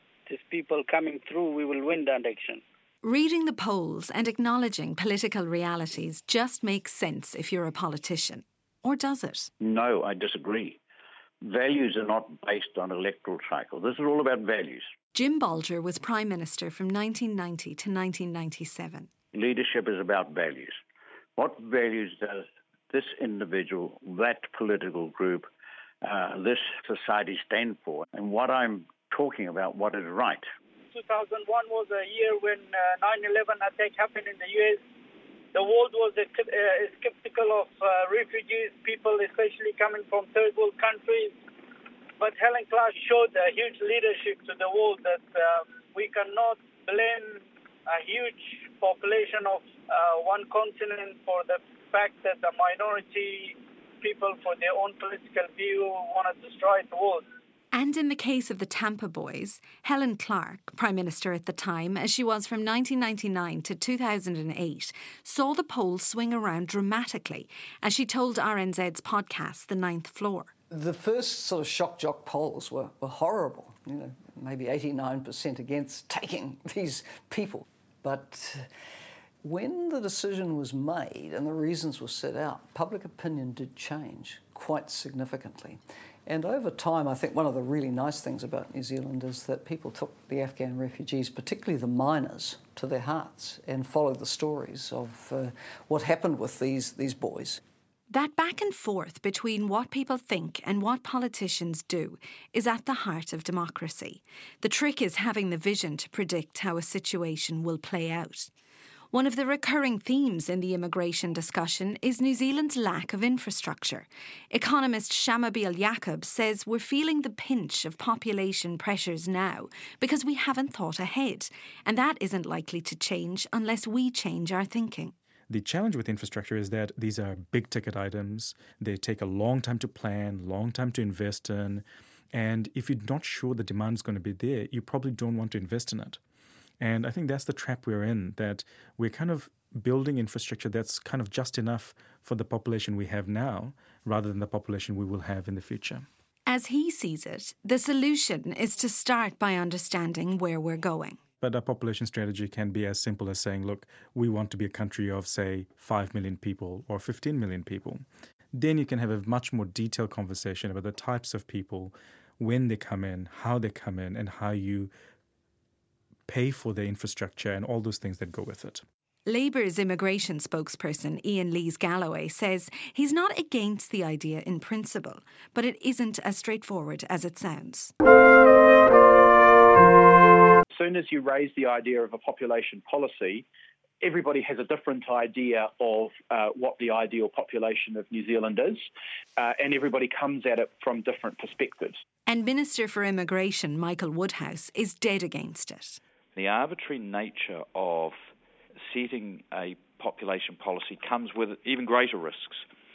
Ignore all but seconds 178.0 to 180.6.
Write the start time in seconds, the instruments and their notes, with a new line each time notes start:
178.00 tuba A3, trombone C4, horn C5, trumpet F5
178.45 trumpet D#5
178.88 tuba A#3, trombone F4, trumpet D5
179.35 horn A#4
179.75 tuba F3, trumpet C5
180.21 horn A4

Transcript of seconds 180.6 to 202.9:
As soon as you raise the idea of a population policy, everybody has a different idea of uh, what the ideal population of New Zealand is, uh, and everybody comes at it from different perspectives. And Minister for Immigration Michael Woodhouse is dead against it. The arbitrary nature of setting a population policy comes with even greater risks.